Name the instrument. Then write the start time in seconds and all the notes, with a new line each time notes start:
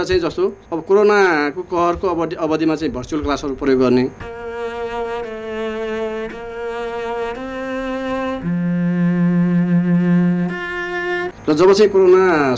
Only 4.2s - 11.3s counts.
cello
4.20 A#3
5.24 A3
6.31 A#3
7.35 C4
8.42 F3
10.49 F4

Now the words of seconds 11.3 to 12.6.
र जब चाहिँ कोरोना